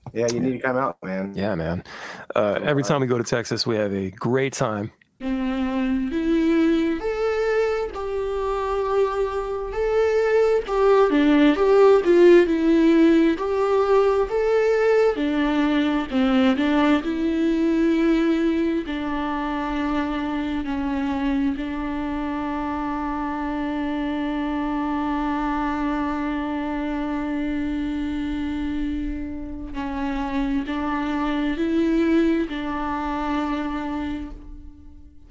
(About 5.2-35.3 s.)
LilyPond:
\new Staff \with { instrumentName = "viola" } { \time 4/4 \tempo 4 = 66 c'4 e'4 a'4 g'4~ | g'4 a'4 g'8 d'8 g'8 f'8 | e'4 g'4 a'4 d'4 | c'8 d'8 e'2 d'4~ |
d'4 cis'4 d'2~ | d'1~ | d'2. cis'4 | d'4 e'4 d'2 | }